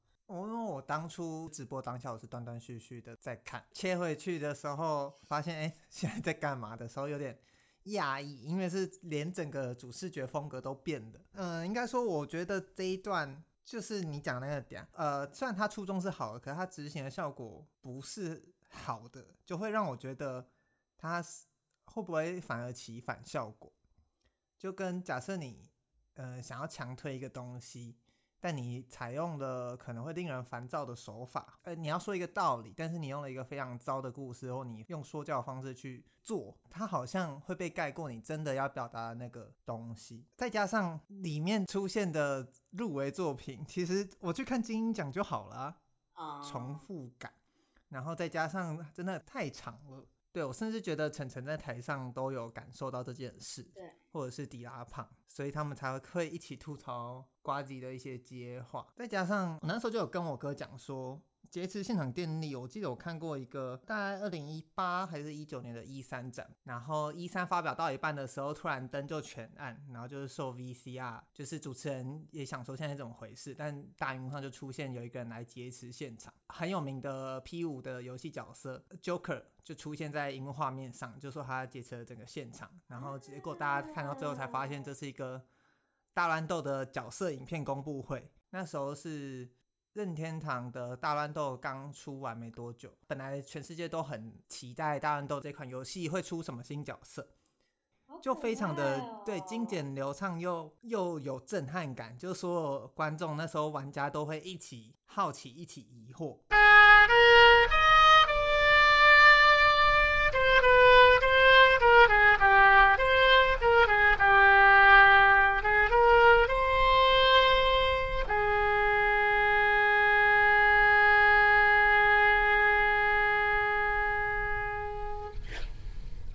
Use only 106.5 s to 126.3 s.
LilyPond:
\new Staff \with { instrumentName = "oboe" } { \time 4/4 \tempo 4 = 102 gis'4 ais'4 dis''4 d''4~ | d''2~ d''8 c''8 b'4 | c''4 ais'8 gis'8 g'4 c''4 | ais'8 gis'8 g'2~ g'8 gis'8 |
ais'4 c''2. | gis'1~ | gis'1~ | gis'1 | }